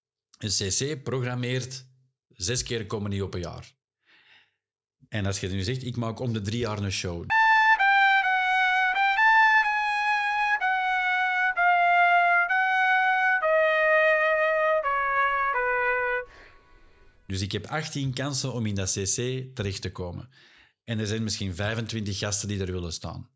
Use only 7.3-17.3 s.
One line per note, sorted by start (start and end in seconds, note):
7.30 7.77 A5
7.78 8.23 G5
8.23 8.94 F#5
8.94 9.17 G5
9.17 9.63 A5
9.63 10.58 G#5
10.60 11.54 F#5
11.55 12.48 F5
12.48 13.41 F#5
13.41 14.82 D#5
14.82 15.53 C#5
15.54 16.25 B4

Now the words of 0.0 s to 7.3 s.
een CC programmeert zes keer comedy op een jaar. En als je nu zegt, ik maak om de drie jaar een show.